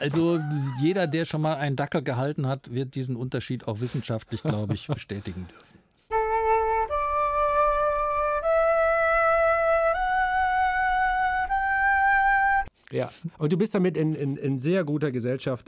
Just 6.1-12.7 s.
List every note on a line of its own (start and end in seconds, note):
6.10 6.87 A4
6.89 8.41 D5
8.41 9.93 E5
9.93 11.47 F#5
11.48 12.63 G5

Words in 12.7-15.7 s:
Ja, und du bist damit in, in, in sehr guter Gesellschaft.